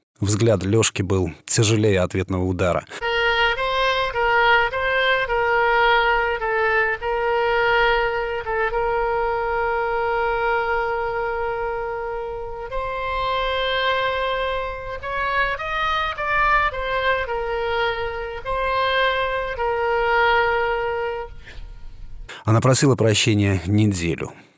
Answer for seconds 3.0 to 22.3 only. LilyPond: \new Staff \with { instrumentName = "oboe" } { \time 4/4 \tempo 4 = 105 ais'4 c''4 ais'4 c''4 | ais'2 a'4 ais'4~ | ais'4. a'8 ais'2~ | ais'1~ |
ais'4 c''2.~ | c''4 cis''4 dis''4 d''4 | c''4 ais'2 c''4~ | c''4 ais'2. | }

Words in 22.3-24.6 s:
Она просила прощения неделю.